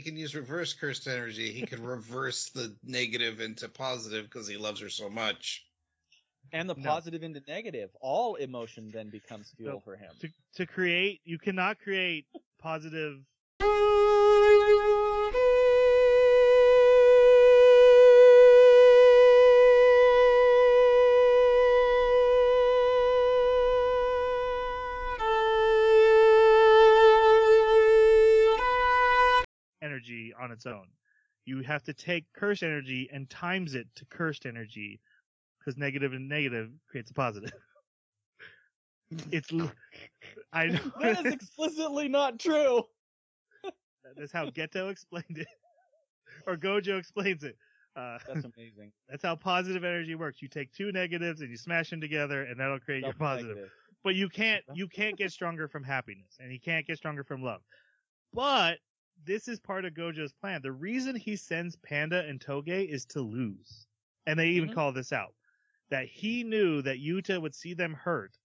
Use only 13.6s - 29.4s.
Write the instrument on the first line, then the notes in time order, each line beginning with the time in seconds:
violin
13.60 G#4
15.33 B4
25.18 A4
28.58 B4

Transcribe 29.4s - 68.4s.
energy on its own. You have to take cursed energy and times it to cursed energy because negative and negative creates a positive. it's l- I know that is explicitly not true. That's how Geto explained it, or Gojo explains it. Uh, That's amazing. that's how positive energy works. You take two negatives and you smash them together, and that'll create your positive. negative. But you can't you can't get stronger from happiness, and he can't get stronger from love. But this is part of Gojo's plan. The reason he sends Panda and Toge is to lose, and they even Mhm. call this out. That he knew that Yuta would see them hurt